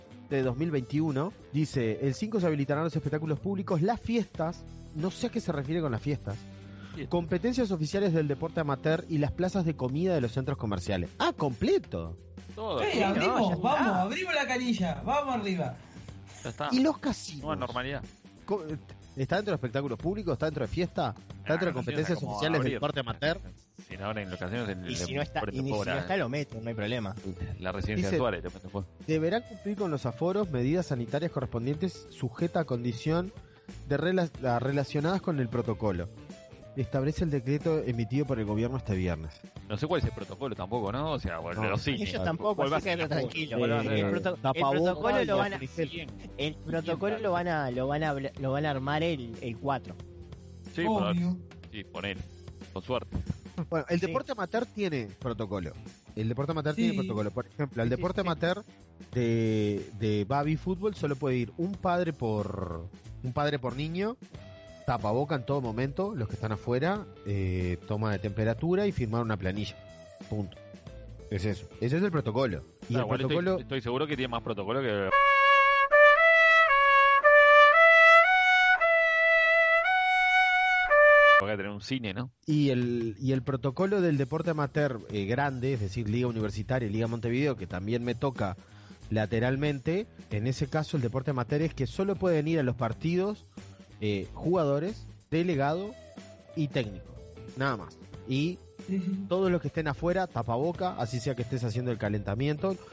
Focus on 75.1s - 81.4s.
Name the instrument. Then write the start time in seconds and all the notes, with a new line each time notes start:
trumpet
75.10 C#5
75.91 D5
76.16 E5
76.68 C#5
77.23 D5
77.73 E5
78.24 F#5
78.80 E5
79.84 F#5
80.89 D5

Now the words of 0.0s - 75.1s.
de 2021. Dice, el 5 se habilitarán los espectáculos públicos, las fiestas, no sé a qué se refiere con las fiestas, competencias oficiales del deporte amateur y las plazas de comida de los centros comerciales. Ah, completo. Todo. ¡Eh, no, abrimos! está. vamos, abrimos la canilla, vamos arriba. Ya está. Y los casinos. Nueva normalidad. Co- ¿Está dentro de espectáculos públicos? ¿Está dentro de fiesta? ¿Está dentro de Ah, competencias oficiales del deporte amateur? Si no, ahora en el, Y si no está, por y ni si no está lo meto, no hay problema. la residencia Dice- Suárez, lo meto fue. Deberán cumplir con los aforos, medidas sanitarias correspondientes sujeta a condición de rela- relacionadas con el protocolo. Establece el decreto emitido por el gobierno este viernes. No sé cuál es el protocolo tampoco, ¿no? O sea, bueno, No, los cines. Ellos tampoco, así que tranquilo. Eh, El, proto- el tapabocas protocolo lo van a, el protocolo lo van a, lo van a, lo van a armar el, el 4. Sí, Obvio. por- sí, ponele. Con suerte. Bueno, el Sí. deporte amateur tiene protocolo. El deporte amateur Sí. tiene protocolo. Por ejemplo, el Sí, deporte sí. amateur de, de baby fútbol solo puede ir un padre por un padre por niño, tapaboca en todo momento, los que están afuera, eh, toma de temperatura y firmar una planilla. Punto. Es eso. Ese es el protocolo. Y Claro, el igual protocolo estoy, estoy seguro que tiene más protocolo que lo que